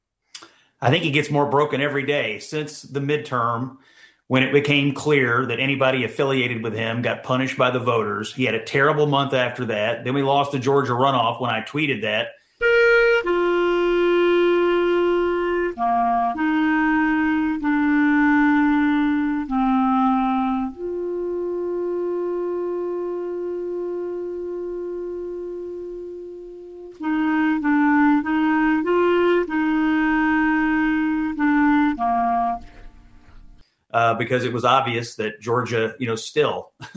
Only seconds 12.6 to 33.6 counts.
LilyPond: \new Staff \with { instrumentName = "clarinet" } { \time 4/4 \tempo 4 = 96 ais'4 f'2.~ | f'4 ais4 dis'2 | d'2. c'4~ | c'4 f'2.~ |
f'1~ | f'2. dis'4 | d'4 dis'4 f'4 dis'4~ | dis'2 d'4 ais4 | }